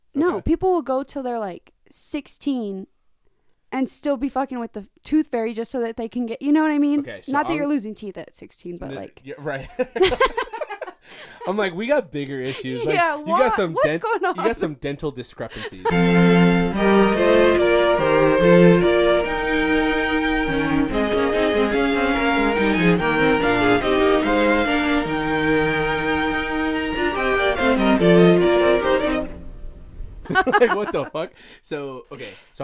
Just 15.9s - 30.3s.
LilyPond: <<
  \new Staff \with { instrumentName = "violin" } { \time 4/4 \tempo 4 = 144 f''2 dis''2 | d''4 c''2 d''4 | g''1 | dis''2 f''2 |
g''8 gis''8 g''4 f''4 dis''4 | f''2 g''2~ | g''2 ais''4 g''4 | f''8 dis''8 d''8 dis''8 d''4 c''8 d''16 dis''16 | }
  \new Staff \with { instrumentName = "violin" } { \time 4/4 a'2 ais'4 c''4 | ais'2 a'4 ais'4~ | ais'1 | gis'2. ais'4~ |
ais'8 gis'8 ais'4. gis'8 g'4 | c''4 ais'2.~ | ais'2. dis''8 d''8 | c''8 ais'8 a'4 ais'2 | }
  \new Staff \with { instrumentName = "viola" } { \time 4/4 c'2 g'4 f'4~ | f'4 g'4 f'2 | dis'2. cis'4 | c'8 cis'8 dis'8 c'8 cis'2 |
dis'4 ais8 c'8 d'4 dis'4~ | dis'4 d'4 dis'2~ | dis'2~ dis'8 f'8 g'4 | c'4 f'2 g'8 dis'8 | }
  \new Staff \with { instrumentName = "cello" } { \time 4/4 f2 g4 a4 | ais4 dis4 f4 ais4 | dis'2. dis4 | gis8 ais8 c'8 gis8 cis'8 c'8 ais8 gis8 |
g8 f8 dis4 ais,4 c'8 ais8 | gis4 ais4 dis2~ | dis4 dis'4. d'8 c'8 ais8 | a8 g8 f4 ais8 c'8 dis'8 c'8 | }
>>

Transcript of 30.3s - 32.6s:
like, what the fuck? So, okay, so